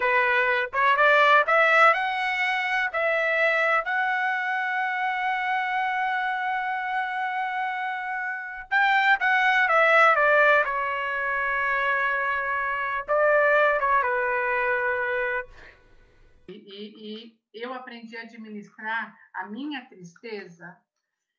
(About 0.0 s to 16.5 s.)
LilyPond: \new Staff \with { instrumentName = "trumpet" } { \time 4/4 \tempo 4 = 124 b'4. cis''8 d''4 e''4 | fis''2 e''2 | fis''1~ | fis''1~ |
fis''2 g''4 fis''4 | e''4 d''4 cis''2~ | cis''2. d''4~ | d''8 cis''8 b'2. | }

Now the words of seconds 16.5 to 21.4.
e, e eu aprendi a administrar a minha tristeza